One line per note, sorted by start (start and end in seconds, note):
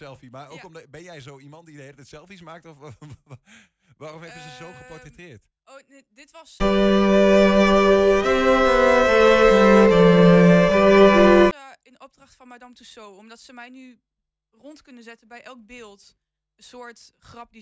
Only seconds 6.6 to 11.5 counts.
6.60 8.23 G3
6.60 9.07 G4
6.60 8.25 B4
6.60 8.23 D5
8.23 8.65 C4
8.23 10.70 C5
8.23 9.87 E5
8.65 9.06 B3
9.06 9.47 A3
9.06 10.71 A4
9.50 9.90 G3
9.90 10.68 F3
9.90 11.51 D5
10.68 11.50 G3
10.68 11.12 G4
10.68 11.51 B4
11.13 11.51 F4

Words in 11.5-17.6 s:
eh, in opdracht van Madame Tussauds. Omdat ze mij nu rond kunnen zetten bij elk beeld. Een soort grap die